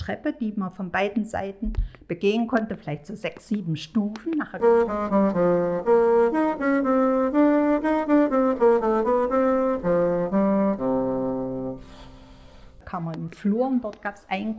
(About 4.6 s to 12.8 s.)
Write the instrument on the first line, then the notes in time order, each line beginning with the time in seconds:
bassoon
4.60 A#3
4.87 G#3
5.10 G3
5.33 F3
5.85 A#3
6.31 D#4
6.59 C#4
6.83 C4
7.31 D4
7.82 D#4
8.07 D4
8.30 C4
8.59 A#3
8.80 A3
9.04 B3
9.29 C4
9.83 F3
10.30 G3
10.77 C3